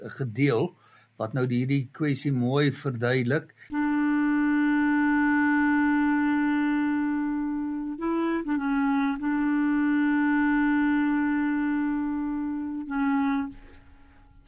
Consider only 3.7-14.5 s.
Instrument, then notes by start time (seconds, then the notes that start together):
clarinet
3.70 D4
7.98 E4
8.44 D4
8.56 C#4
9.19 D4
12.86 C#4